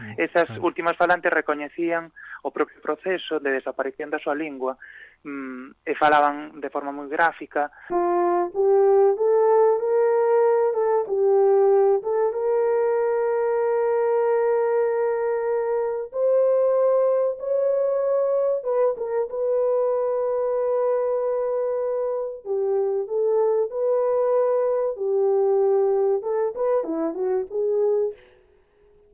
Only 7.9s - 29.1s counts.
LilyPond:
\new Staff \with { instrumentName = "horn" } { \time 4/4 \tempo 4 = 95 f'4 g'4 a'4 ais'4~ | ais'8 a'8 g'4. a'8 ais'4~ | ais'1~ | ais'4 c''2 cis''4~ |
cis''4 b'8 ais'8 b'2~ | b'2. g'4 | a'4 b'2 g'4~ | g'4 a'8 b'8 e'8 fis'8 gis'4 | }